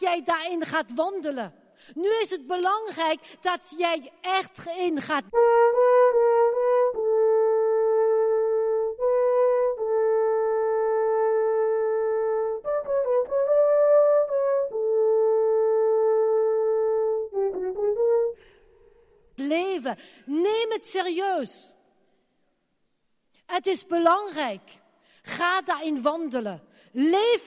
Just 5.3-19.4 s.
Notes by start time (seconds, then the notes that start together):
5.33 A#4
5.73 B4
6.12 A#4
6.52 B4
6.94 A4
8.98 B4
9.77 A4
12.64 D5
12.85 C#5
13.05 B4
13.28 C#5
13.47 D5
14.28 C#5
14.71 A4
17.32 G4
17.54 F#4
17.75 G#4
17.95 A#4